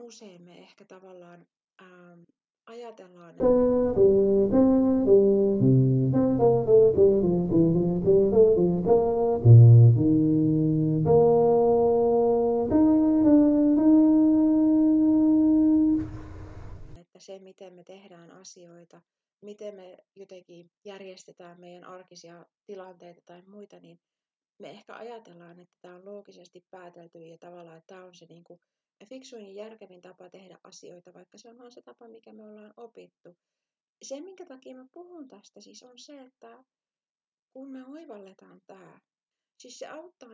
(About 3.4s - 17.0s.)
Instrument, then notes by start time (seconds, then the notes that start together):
tuba
3.40 B3
3.95 G3
4.51 C4
5.05 G3
5.60 C3
6.12 C4
6.39 A#3
6.66 A3
6.96 G3
7.22 F3
7.51 E3
7.74 F3
8.04 G3
8.32 A3
8.56 F3
8.86 A#3
9.43 A#2
9.96 D#3
11.05 A#3
12.70 D#4
13.24 D4
13.76 D#4